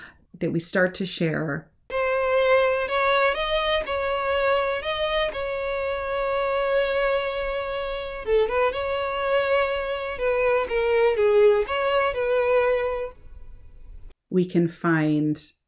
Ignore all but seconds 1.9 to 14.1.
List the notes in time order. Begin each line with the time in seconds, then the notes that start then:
1.90 C5
2.88 C#5
3.34 D#5
3.86 C#5
4.82 D#5
5.32 C#5
8.25 A4
8.48 B4
8.72 C#5
10.18 B4
10.68 A#4
11.16 G#4
11.67 C#5
12.13 B4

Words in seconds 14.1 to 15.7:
we can find